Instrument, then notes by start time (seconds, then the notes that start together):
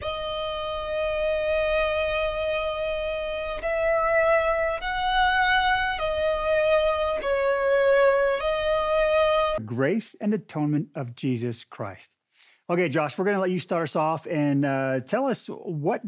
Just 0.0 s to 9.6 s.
violin
0.01 D#5
3.62 E5
4.81 F#5
5.98 D#5
7.22 C#5
8.40 D#5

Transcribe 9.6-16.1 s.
grace and atonement of Jesus Christ. Okay, Josh, we're going to let you start us off and uh, tell us what